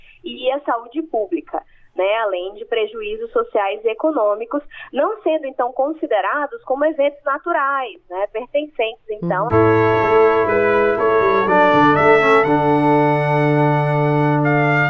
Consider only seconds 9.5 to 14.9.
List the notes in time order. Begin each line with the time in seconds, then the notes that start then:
9.50 A2 E4 A4 C#5
10.01 A3
10.46 G#3 B4
10.96 A3 A4 C#5
11.20 G3
11.46 F#3 D4 D5
11.73 D3
11.95 A3 E5
12.20 C#4
12.44 D3 D4 F#5
14.44 F5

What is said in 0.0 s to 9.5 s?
e à saúde pública né, além de prejuízos sociais e econômicos, não sendo então considerados como eventos naturais, né, pertencentes então uhum.